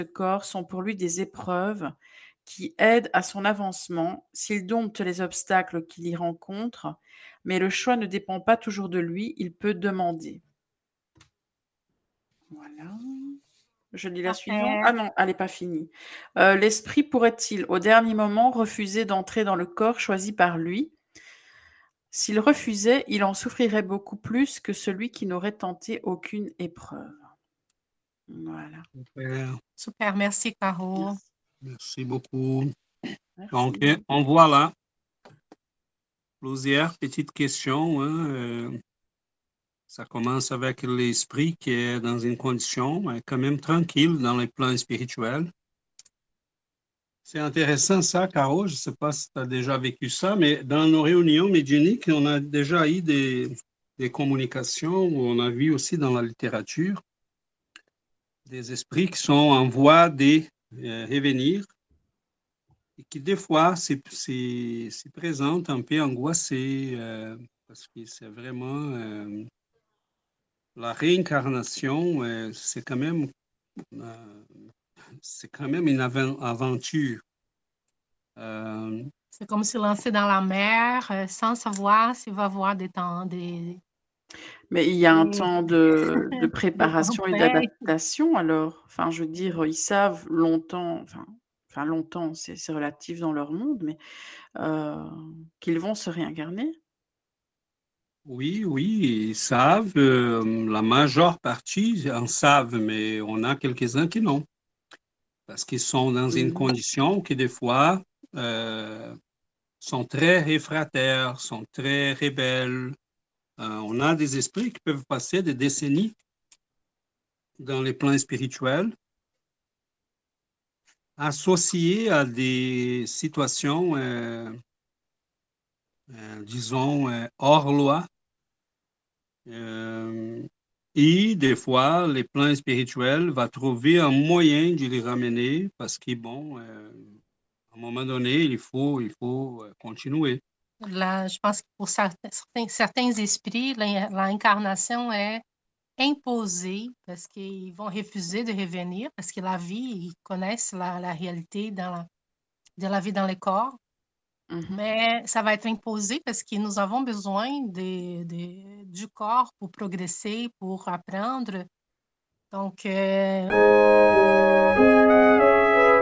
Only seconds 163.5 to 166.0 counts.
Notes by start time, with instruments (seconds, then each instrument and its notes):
163.50 tuba G#3, trombone D#4, horn C5, trumpet G#5
164.11 tuba G3, horn C#5
164.75 tuba C4, trombone G#4, horn D#5
165.08 trumpet F#5
165.38 tuba C#4, horn C#5, trumpet E5
165.73 horn B4